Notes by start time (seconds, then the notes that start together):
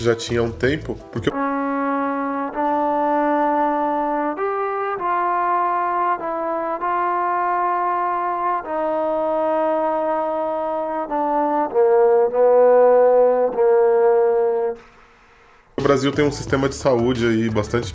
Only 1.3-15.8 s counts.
1.30 C#4
2.53 D4
4.36 G4
4.98 F4
6.19 E4
6.80 F4
8.64 D#4
11.08 D4
11.70 A#3
12.30 B3
13.53 A#3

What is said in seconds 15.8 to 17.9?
o Brasil tem um sistema de saúde aí bastante